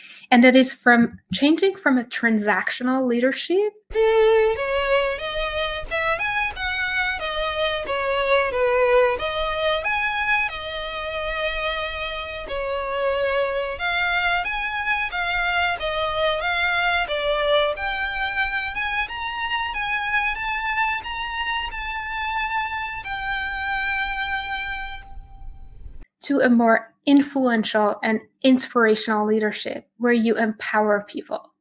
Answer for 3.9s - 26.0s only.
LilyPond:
\new Staff \with { instrumentName = "violin" } { \time 4/4 \tempo 4 = 91 a'4 cis''4 dis''4 e''8 gis''8 | fis''4 dis''4 cis''4 b'4 | dis''4 gis''4 dis''2~ | dis''4 cis''2 f''4 |
gis''4 f''4 dis''4 f''4 | d''4 g''4. gis''8 ais''4 | gis''4 a''4 ais''4 a''4~ | a''4 g''2. | }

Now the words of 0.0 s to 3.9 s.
And that is from changing from a transactional leadership